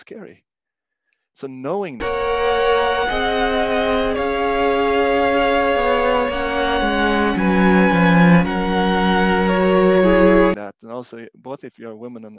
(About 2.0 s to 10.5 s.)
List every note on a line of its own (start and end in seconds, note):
2.00 3.08 A#3
2.00 3.07 A#4
2.00 3.07 C#5
2.00 4.15 F#5
3.08 4.17 C4
3.08 6.29 G#4
3.08 4.14 D#5
4.14 5.75 C#4
4.14 7.35 C#5
4.14 6.31 F5
5.75 6.28 B3
6.28 6.81 A#3
6.28 9.50 C#4
6.28 7.37 F#5
6.81 7.34 G#3
7.35 7.89 F#3
7.35 8.44 B4
7.35 8.44 G#5
7.91 8.45 F3
8.44 10.54 F#3
8.44 10.03 A#4
8.44 9.48 F#5
9.48 10.03 F#4
9.48 10.54 C#5
10.03 10.54 E4
10.03 10.54 G#4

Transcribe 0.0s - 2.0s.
scary. So knowing